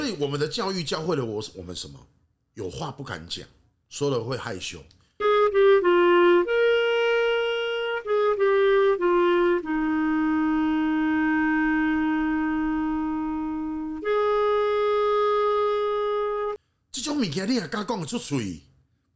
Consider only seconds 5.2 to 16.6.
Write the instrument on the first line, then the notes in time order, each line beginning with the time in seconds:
clarinet
5.20 G#4
5.51 G4
5.81 F4
6.44 A#4
8.04 G#4
8.36 G4
8.98 F4
9.62 D#4
14.02 G#4